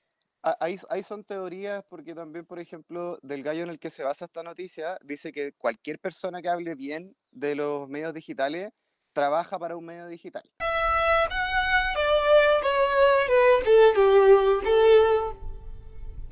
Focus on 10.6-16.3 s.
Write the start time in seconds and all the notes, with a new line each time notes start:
10.60 E5
11.30 F#5
11.95 D5
12.62 C#5
13.28 B4
13.65 A4
13.95 G4
14.64 A4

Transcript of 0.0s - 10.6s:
Ahí, son teorías porque también, por ejemplo, del gallo en el que se basa esta noticia, dice que cualquier persona que hable bien de los medios digitales trabaja para un medio digital,